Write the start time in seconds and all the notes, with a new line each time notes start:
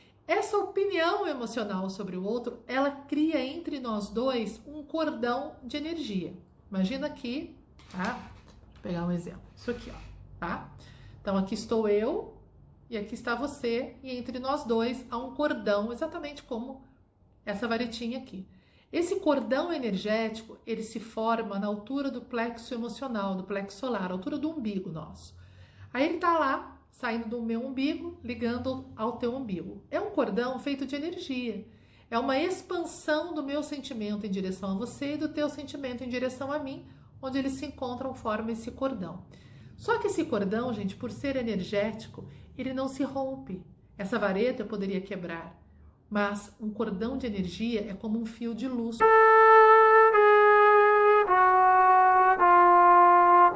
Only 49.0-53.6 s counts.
49.00 A4
50.12 G#4
51.26 F#4
52.38 F4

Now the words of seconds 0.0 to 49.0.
Essa opinião emocional sobre o outro, ela cria entre nós dois um cordão de energia. Imagina aqui, tá? Vou pegar um exemplo. Isso aqui, ó, tá? Então aqui estou eu e aqui está você, e entre nós dois há um cordão, exatamente como essa varetinha aqui. Esse cordão energético, ele se forma na altura do plexo emocional, do plexo solar, altura do umbigo nosso. Aí ele tá lá, saindo do meu umbigo, ligando ao teu umbigo. É um cordão feito de energia. É uma expansão do meu sentimento em direção a você e do teu sentimento em direção a mim, onde eles se encontram, formam esse cordão. Só que esse cordão, gente, por ser energético, ele não se rompe. Essa vareta eu poderia quebrar, mas um cordão de energia é como um fio de luz.